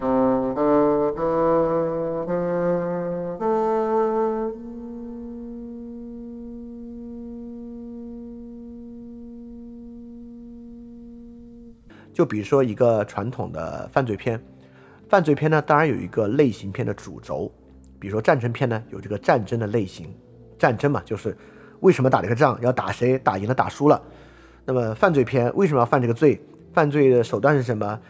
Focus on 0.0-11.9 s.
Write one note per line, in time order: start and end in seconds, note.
0.00 0.54 C3
0.54 1.11 D3
1.15 2.25 E3
2.25 3.38 F3
3.38 4.51 A3
4.51 11.87 A#3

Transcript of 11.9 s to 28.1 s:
就比如说一个传统的犯罪片，犯罪片呢，当然有一个类型片的主轴，比如说战争片呢，有这个战争的类型，战争嘛，就是为什么打这个仗，要打谁，打赢了打输了。那么犯罪片为什么要犯这个罪？犯罪的手段是什么？